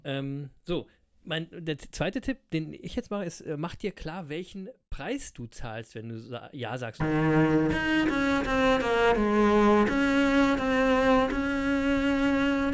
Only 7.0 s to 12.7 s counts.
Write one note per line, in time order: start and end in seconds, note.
7.00 7.70 D#3
7.72 8.08 D#4
8.09 8.44 C#4
8.44 8.80 C4
8.80 9.15 A#3
9.15 9.87 G#3
9.88 10.57 C#4
10.57 11.29 C4
11.30 12.73 C#4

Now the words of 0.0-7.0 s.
Ähm, so, mein, der zweite Tipp, den ich jetzt mache, ist, äh, mach dir klar, welchen Preis du zahlst, wenn du Ja sagst.